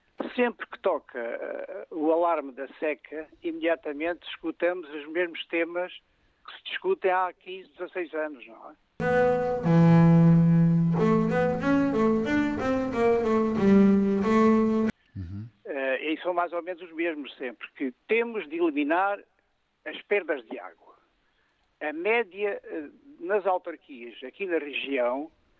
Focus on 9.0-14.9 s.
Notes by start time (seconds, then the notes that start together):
9.00 B3
9.64 E3
10.99 A3
11.30 B3
11.60 C#4
11.92 A3
12.25 D4
12.60 C4
12.93 A#3
13.24 A3
13.58 G3
14.24 A3